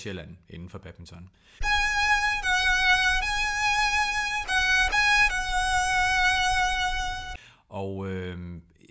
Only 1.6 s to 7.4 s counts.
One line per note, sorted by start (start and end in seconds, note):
1.62 2.42 G#5
2.42 3.21 F#5
3.21 4.44 G#5
4.48 4.89 F#5
4.91 5.29 G#5
5.29 7.35 F#5